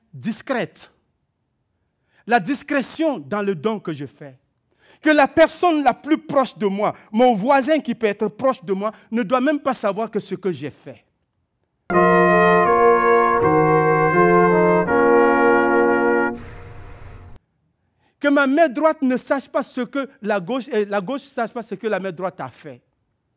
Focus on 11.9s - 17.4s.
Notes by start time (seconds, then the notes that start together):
11.90 F3 F4 A#4 D#5
12.30 A4
12.65 A#3 A#4 C#5
13.41 D#3 F#4 C5
14.12 F3 F4 A4
14.50 D#4
14.86 A#3 C#4 F4 A#4